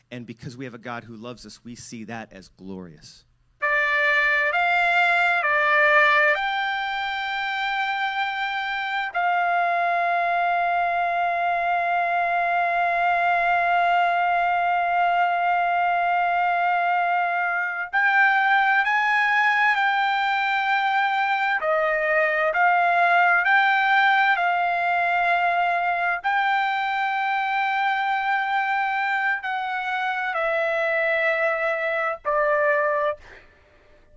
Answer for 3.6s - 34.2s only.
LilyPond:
\new Staff \with { instrumentName = "trumpet" } { \time 4/4 \tempo 4 = 65 d''4 f''4 d''4 g''4~ | g''2 f''2~ | f''1~ | f''2.~ f''8 g''8~ |
g''8 gis''4 g''2 dis''8~ | dis''8 f''4 g''4 f''4.~ | f''8 g''2.~ g''8 | fis''4 e''2 d''4 | }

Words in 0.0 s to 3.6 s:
And because we have a God who loves us, we see that as glorious,